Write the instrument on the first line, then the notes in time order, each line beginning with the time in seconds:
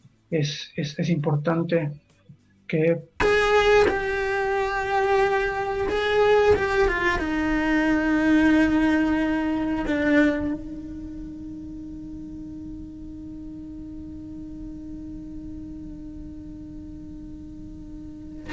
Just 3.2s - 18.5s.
cello
3.20 G#4
3.87 G4
5.88 G#4
6.55 G4
6.88 F4
7.18 D#4
9.86 D4
10.53 D#4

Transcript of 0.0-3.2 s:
Es, es, importante que